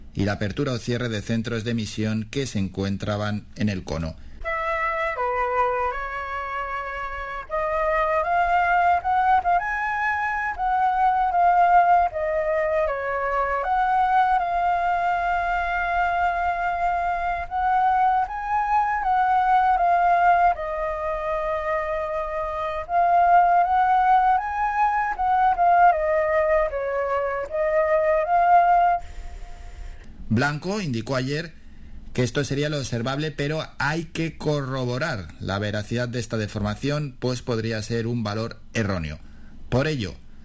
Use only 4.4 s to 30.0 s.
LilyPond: \new Staff \with { instrumentName = "flute" } { \time 4/4 \tempo 4 = 78 e''4 b'4 cis''2 | dis''4 f''4 fis''8 f''16 gis''4~ gis''16 | fis''4 f''4 dis''4 cis''4 | fis''4 f''2.~ |
f''4 fis''4 gis''4 fis''4 | f''4 dis''2. | f''4 fis''4 gis''4 fis''8 f''8 | dis''4 cis''4 dis''4 f''4 | }